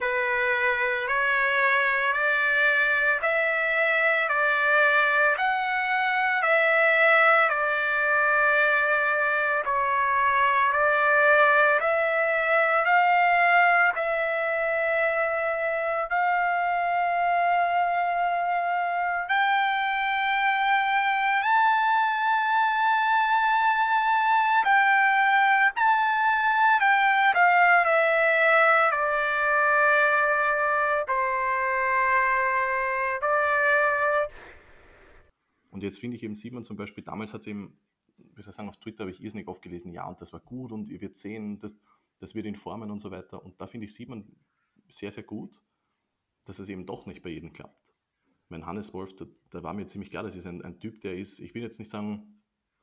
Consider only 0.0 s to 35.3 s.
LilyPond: \new Staff \with { instrumentName = "trumpet" } { \time 4/4 \tempo 4 = 56 b'4 cis''4 d''4 e''4 | d''4 fis''4 e''4 d''4~ | d''4 cis''4 d''4 e''4 | f''4 e''2 f''4~ |
f''2 g''2 | a''2. g''4 | a''4 g''8 f''8 e''4 d''4~ | d''4 c''2 d''4 | }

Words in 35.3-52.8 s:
Und jetzt finde ich eben, sieht man zum Beispiel, damals hat es eben, wie soll ich sagen, auf Twitter habe ich irrsinnig oft gelesen, ja, und das war gut und ihr werdet sehen, das, das wird ihn formen und so weiter. Und da finde ich, sieht man sehr, sehr gut, dass es eben doch nicht bei jedem klappt. Mein Hannes Wolf, da, da war mir ziemlich klar, das ist ein, ein Typ, der ist, ich will jetzt nicht sagen,